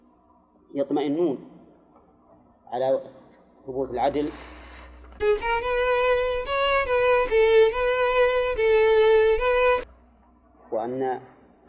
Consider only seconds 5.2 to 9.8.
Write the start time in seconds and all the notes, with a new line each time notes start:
5.20 G#4
5.41 A#4
5.61 B4
6.45 C#5
6.86 B4
7.30 A4
7.71 B4
8.56 A4
9.38 B4